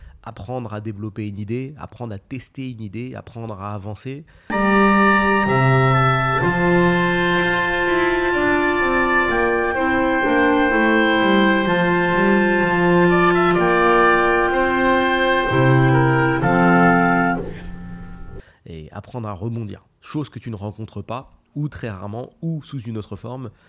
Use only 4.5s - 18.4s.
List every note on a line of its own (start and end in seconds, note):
4.50 5.46 G3
4.50 6.41 G4
4.50 5.46 D5
4.50 5.93 A#5
5.46 6.41 C3
5.46 6.41 E5
5.93 9.26 A5
6.41 7.38 F3
6.41 9.74 F4
6.41 8.32 C5
7.38 7.85 F4
7.86 8.34 E4
8.32 8.80 D4
8.32 9.74 D5
8.80 9.27 C4
9.29 9.75 A#3
9.29 11.66 G5
9.74 10.22 C4
9.74 10.22 E4
9.74 13.08 C5
10.22 10.72 A#3
10.22 10.69 D4
10.69 11.20 A3
10.69 11.64 E4
11.20 11.65 G3
11.65 12.13 F3
11.65 15.47 F4
11.65 13.57 A5
12.14 12.61 G3
12.61 13.56 F3
13.09 13.33 D5
13.34 13.54 E5
13.54 14.49 A#3
13.54 14.49 D5
13.54 16.41 G5
14.49 15.45 C4
14.49 15.92 C5
15.49 16.42 C3
15.49 16.44 E4
15.92 16.40 A#4
16.41 17.37 F3
16.41 17.40 C4
16.41 17.36 A4
16.41 17.37 F5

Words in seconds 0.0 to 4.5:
apprendre à développer une idée, apprendre à tester une idée, apprendre à avancer